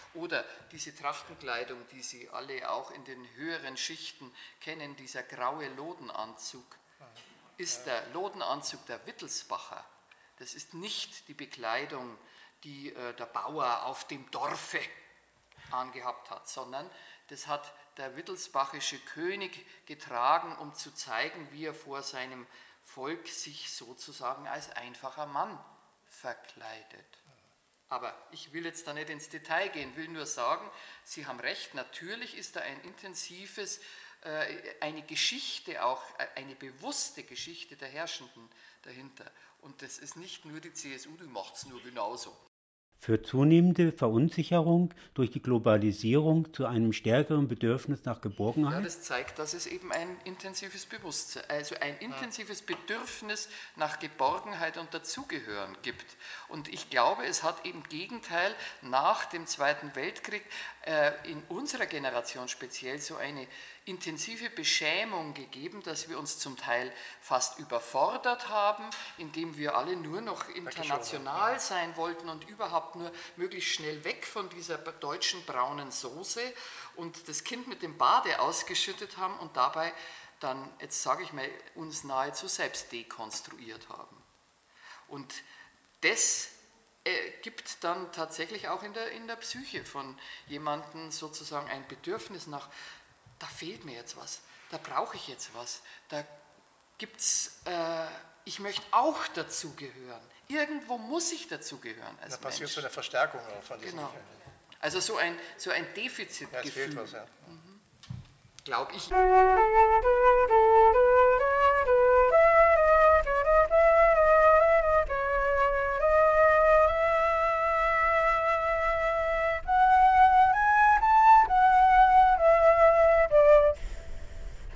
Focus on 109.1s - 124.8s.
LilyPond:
\new Staff \with { instrumentName = "flute" } { \time 4/4 \tempo 4 = 131 fis'4 a'4 b'4 a'4 | b'4 cis''4 b'4 e''4 | dis''4 cis''8 dis''8 e''4 dis''4 | e''8 dis''8 cis''2 dis''4~ |
dis''4 e''2.~ | e''2. fis''4~ | fis''4 gis''4 a''4 fis''4~ | fis''4 e''2 d''4 | }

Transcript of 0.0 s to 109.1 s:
Oder diese Trachtenkleidung, die Sie alle auch in den höheren Schichten kennen, dieser graue Lodenanzug, ist der Lodenanzug der Wittelsbacher. Das ist nicht die Bekleidung, die äh, der Bauer auf dem Dorfe angehabt hat, sondern das hat der wittelsbachische König getragen, um zu zeigen, wie er vor seinem Volk sich sozusagen als einfacher Mann verkleidet. Aber ich will jetzt da nicht ins Detail gehen, will nur sagen, Sie haben recht, natürlich ist da ein intensives, eine Geschichte auch, äh, eine bewusste Geschichte der Herrschenden dahinter. Und das ist nicht nur die CSU, die macht es nur genauso für zunehmende Verunsicherung durch die Globalisierung zu einem stärkeren Bedürfnis nach Geborgenheit? Ja, das zeigt, dass es eben ein intensives Bewusstsein, also ein intensives Bedürfnis nach Geborgenheit und Dazugehören gibt. Und ich glaube, es hat im Gegenteil nach dem Zweiten Weltkrieg äh, in unserer Generation speziell so eine intensive Beschämung gegeben, dass wir uns zum Teil fast überfordert haben, indem wir alle nur noch international sein wollten und überhaupt nur möglichst schnell weg von dieser deutschen braunen Soße und das Kind mit dem Bade ausgeschüttet haben und dabei dann, jetzt sage ich mal, uns nahezu selbst dekonstruiert haben. Und das äh, gibt dann tatsächlich auch in der, in der Psyche von jemandem sozusagen ein Bedürfnis nach da fehlt mir jetzt was, da brauche ich jetzt was, da gibt es, äh, ich möchte auch dazugehören. Irgendwo muss ich dazugehören. da passiert so eine Verstärkung von diesem genau. Also so ein, so ein Defizitgefühl. Ja, es fehlt was, ja. Mhm. Glaube ich.